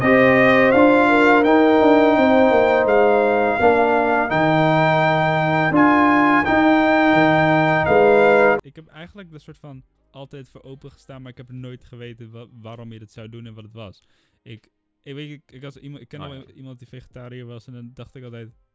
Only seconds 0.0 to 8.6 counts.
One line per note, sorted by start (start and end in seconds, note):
0.00 0.72 C4
0.00 0.74 G4
0.00 1.08 C5
0.00 0.71 D#5
0.71 1.44 D4
0.71 1.45 F4
0.71 1.43 F5
1.08 2.16 A#4
1.44 1.80 D#4
1.44 3.59 D#4
1.44 2.86 G5
1.81 2.17 D4
2.17 2.50 C4
2.17 3.59 C5
2.50 2.85 A#3
2.85 3.56 G#3
2.85 4.30 F5
3.59 4.31 A#3
3.59 4.28 D4
3.59 7.86 A#4
4.28 5.70 D#3
4.28 5.71 D#4
4.28 5.73 G5
5.70 6.42 D4
5.70 6.43 F4
5.70 6.45 G#5
6.44 8.58 D#4
6.44 7.12 D#4
6.44 7.85 G5
7.12 7.84 D#3
7.85 8.59 G#3
7.85 8.57 B4
7.85 8.57 F5